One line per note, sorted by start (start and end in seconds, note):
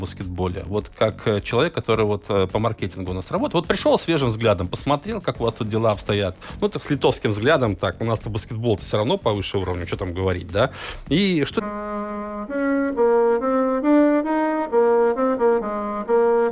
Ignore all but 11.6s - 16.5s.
11.60 12.47 G#3
12.47 12.92 C#4
12.96 13.40 A#3
13.40 13.82 C4
13.82 14.24 D4
14.24 14.68 D#4
14.71 15.15 A#3
15.15 15.37 C4
15.38 15.60 A#3
15.60 16.04 G#3
16.06 16.51 A#3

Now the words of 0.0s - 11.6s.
баскетболе? Вот как э, человек, который вот э, по маркетингу у нас работает. Вот пришел свежим взглядом, посмотрел, как у вас тут дела обстоят. Ну, так с литовским взглядом, так, у нас-то баскетбол-то все равно повыше уровня, что там говорить, да? И что